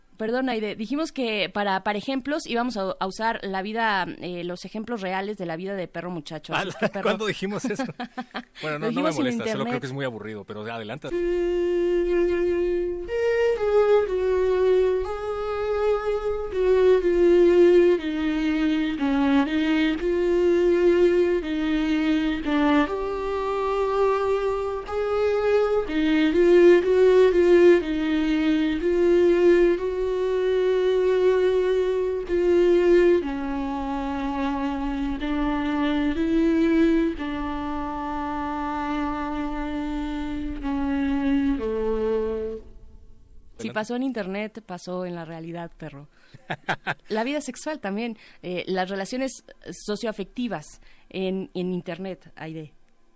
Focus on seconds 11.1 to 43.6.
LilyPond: \new Staff \with { instrumentName = "viola" } { \time 4/4 \tempo 4 = 61 f'2 ais'8 gis'8 fis'4 | gis'4. fis'8 f'4 dis'4 | cis'8 dis'8 f'4. dis'4 d'8 | g'2 gis'4 dis'8 f'8 |
fis'8 f'8 dis'4 f'4 fis'4~ | fis'4. f'4 cis'4.~ | cis'8 d'4 e'4 d'4.~ | d'2 cis'4 a4 | }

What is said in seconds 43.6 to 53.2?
Si pasó en internet, pasó en la realidad, perro. la vida sexual también, eh, las relaciones socioafectivas en, en internet, Aide.